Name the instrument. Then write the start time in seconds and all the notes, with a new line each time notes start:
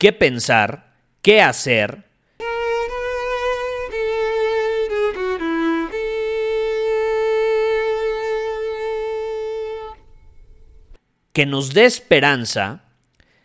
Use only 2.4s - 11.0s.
violin
2.40 A#4
2.88 B4
3.91 A4
4.89 G#4
5.15 F#4
5.39 E4
5.91 A4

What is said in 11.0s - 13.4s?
que nos dé esperanza,